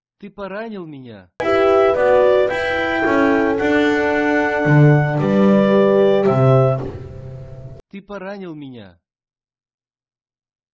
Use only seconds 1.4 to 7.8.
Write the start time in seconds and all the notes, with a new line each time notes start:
1.40 E4 G4 B4 E5
1.94 B3 F#4 D5
2.48 E4 G5
3.04 C#4 A4
3.58 D4 F#5
4.65 D3
5.17 G3 B4 D5
5.67 G4
6.25 C3 C5 E5